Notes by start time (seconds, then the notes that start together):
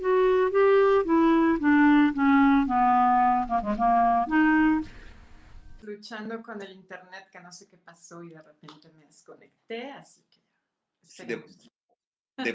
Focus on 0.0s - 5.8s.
0.00 F#4
0.51 G4
1.04 E4
1.59 D4
2.13 C#4
2.66 B3
3.47 A#3
3.62 G#3
3.77 A#3
4.27 D#4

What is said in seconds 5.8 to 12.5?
Luchando con el internet, que no sé qué pasó y de repente me desconecté, así que de, de,